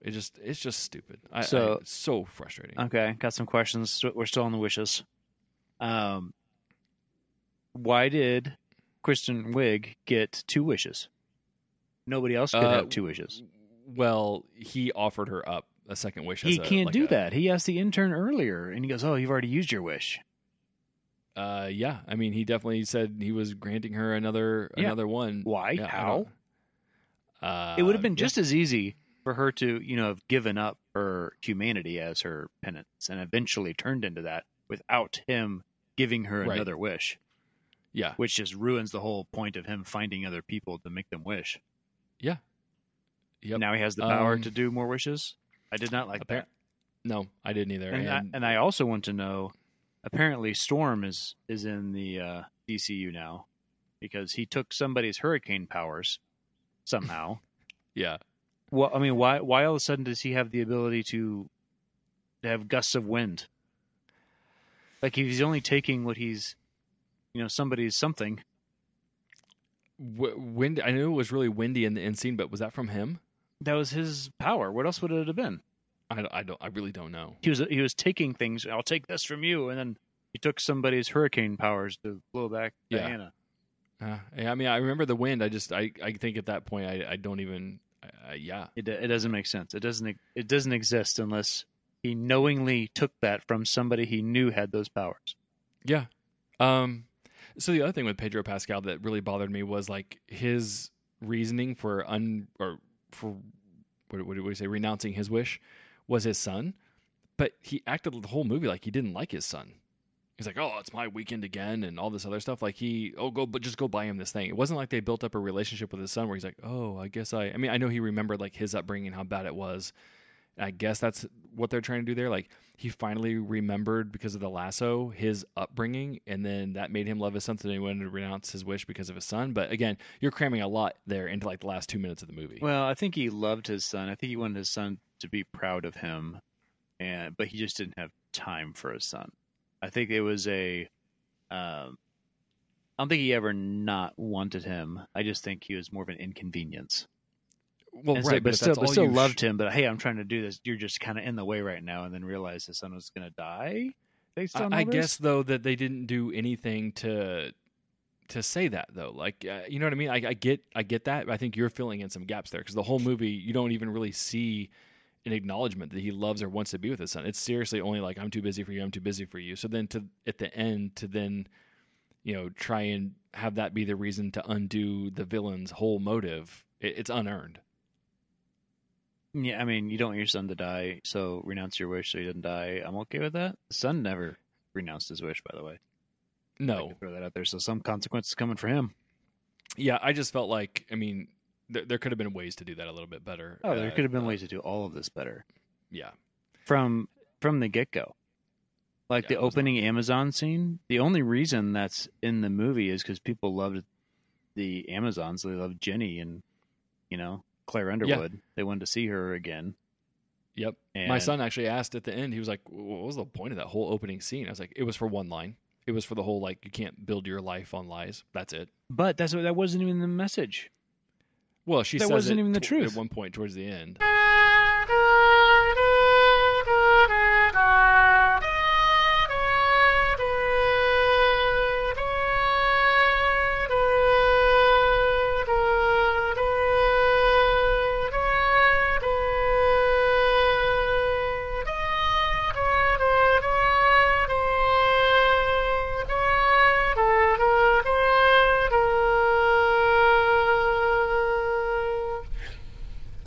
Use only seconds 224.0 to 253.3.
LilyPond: \new Staff \with { instrumentName = "oboe" } { \time 4/4 \tempo 4 = 68 gis'4 ais'4 b'4 ais'8 gis'8 | fis'4 dis''4 cis''4 b'4~ | b'4 cis''2 b'4~ | b'4 ais'4 b'2 |
cis''4 b'2. | dis''4 cis''8 c''8 cis''4 c''4~ | c''4 cis''4 a'8 ais'8 c''4 | ais'1 | }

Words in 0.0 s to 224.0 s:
It just it's just stupid. I, So- I, it's so frustrating. Okay, got some questions. We're still on the wishes. Um, why did Kristen Wiig get two wishes? Nobody else could Uh, have two wishes. well, he offered her up a second wish. He as a- can't like do a- that. He asked the intern earlier, and he goes, "Oh, you've already used your wish." Uh, yeah. I mean, he definitely said he was granting her another Yeah. another one. Why? Yeah, How? Uh, it would have been yeah. just as easy for her to, you know, have given up her humanity as her penance, and eventually turned into that without him giving her Right. another wish, yeah. which just ruins the whole point of him finding other people to make them wish. Yeah. Yep. Now he has the power Um, to do more wishes. I did not like Appar- that. No, I didn't either. And, And, I, and I also want to know. Apparently, Storm is is in the uh, DCU now because he took somebody's hurricane powers somehow. yeah. well, I mean, why why all of a sudden does he have the ability to, to have gusts of wind? Like he's only taking what he's, you know, somebody's something. Wind. I knew it was really windy in the end scene, but was that from him? That was his power. What else would it have been? I, I don't. I really don't know. He was he was taking things. I'll take this from you, and then he took somebody's hurricane powers to blow back Yeah. Diana. Uh, yeah, I mean, I remember the wind. I just, I, I think at that point, I, I don't even. Uh, yeah, It it doesn't make sense. It doesn't it doesn't exist unless he knowingly took that from somebody he knew had those powers. Yeah. Um, so the other thing with Pedro Pascal that really bothered me was like his reasoning for un or for what, what we say renouncing his wish was his son, but he acted the whole movie like he didn't like his son. He's like, oh, it's my weekend again, and all this other stuff. Like he, oh, go, but just go buy him this thing. It wasn't like they built up a relationship with his son where he's like, oh, I guess I. I mean, I know he remembered like his upbringing, how bad it was. I guess that's what they're trying to do there. Like he finally remembered because of the lasso his upbringing, and then that made him love his son. So he wanted to renounce his wish because of his son. But again, you're cramming a lot there into like the last two minutes of the movie. Well, I think he loved his son. I think he wanted his son to be proud of him, and but he just didn't have time for his son. I think it was a. Um, I don't think he ever not wanted him. I just think he was more of an inconvenience. Well, And so- right, but still, but still you sh- loved him. But hey, I'm trying to do this. You're just kind of in the way right now, and then realize his son was going to die. Based on I, I guess though that they didn't do anything to to say that though. Like uh, you know what I mean? I, I get I get that. But I think you're filling in some gaps there because the whole movie you don't even really see an acknowledgement that he loves or wants to be with his son. It's seriously only like I'm too busy for you. I'm too busy for you. So then to at the end to then you know try and have that be the reason to undo the villain's whole motive. It, it's unearned. Yeah, I mean, you don't want your son to die, so renounce your wish so he doesn't die. I'm okay with that. The son never renounced his wish, by the way. No, throw that out there. So some consequences coming for him. yeah, I just felt like I mean there, there could have been ways to do that a little bit better. Oh, there Uh, could have been uh, ways to do all of this better Yeah. from from the get go. Like Yeah, the opening Amazon scene. The only reason that's in the movie is because people loved the Amazons. They loved Jenny and you know Claire Underwood. They wanted to see her again. Yep. My son actually asked at the end. He was like, "What was the point of that whole opening scene?" I was like, "It was for one line. It was for the whole like you can't build your life on lies. That's it." But that's that wasn't even the message. Well, she That says wasn't it even the tw- truth. at one point towards the end.